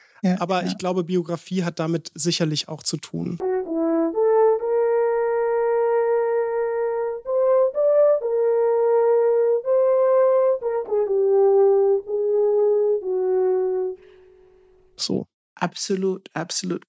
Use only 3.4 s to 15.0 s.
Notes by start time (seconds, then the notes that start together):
3.40 F#4
3.66 E4
4.13 A4
4.59 A#4
7.25 C5
7.74 D5
8.21 A#4
9.64 C5
10.61 A#4
10.87 G#4
11.06 G4
12.06 G#4
13.01 F#4